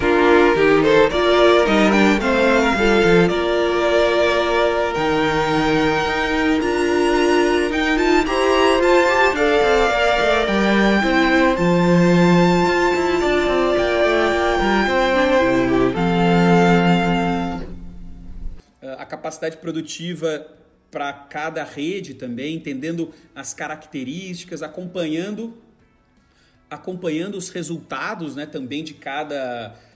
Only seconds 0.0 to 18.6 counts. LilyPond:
<<
  \new Staff \with { instrumentName = "violin" } { \time 4/4 \tempo 4 = 109 ais'4. c''8 d''4 dis''8 g''8 | f''2 d''2~ | d''4 g''2. | ais''2 g''8 a''8 ais''4 |
a''4 f''2 g''4~ | g''4 a''2.~ | a''4 g''2.~ | g''4 f''2. | }
  \new Staff \with { instrumentName = "violin" } { \time 4/4 f'4 g'8 a'8 ais'2 | c''8. ais'16 a'4 ais'2~ | ais'1~ | ais'2. c''4~ |
c''4 d''2. | c''1 | d''2~ d''8 ais'8 c''4~ | c''8 g'8 a'2. | }
  \new Staff \with { instrumentName = "viola" } { \time 4/4 d'4 dis'4 f'4 dis'8 d'8 | c'4 f'2.~ | f'4 dis'2. | f'2 dis'8 f'8 g'4 |
f'8 g'8 a'4 ais'2 | e'4 f'2.~ | f'2.~ f'8 d'8 | e'4 c'2. | }
  \new Staff \with { instrumentName = "cello" } { \time 4/4 ais4 dis4 ais4 g4 | a4 g8 f8 ais2~ | ais4 dis2 dis'4 | d'2 dis'4 e'4 |
f'4 d'8 c'8 ais8 a8 g4 | c'4 f2 f'8 e'8 | d'8 c'8 ais8 a8 ais8 g8 c'4 | c4 f2. | }
>>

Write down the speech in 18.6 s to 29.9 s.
é, a capacidade produtiva para cada rede também, entendendo as características, acompanhando acompanhando os resultados né, também de cada,